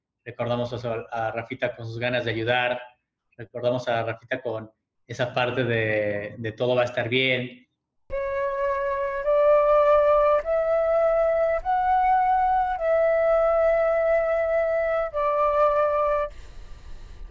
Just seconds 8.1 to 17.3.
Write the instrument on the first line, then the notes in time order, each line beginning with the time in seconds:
flute
8.10 C#5
9.23 D5
10.43 E5
11.62 F#5
12.76 E5
15.12 D5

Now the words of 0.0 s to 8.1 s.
recordamos a, a Rafita con sus ganas de ayudar, recordamos a Rafita con esa parte de, de, todo va a estar bien.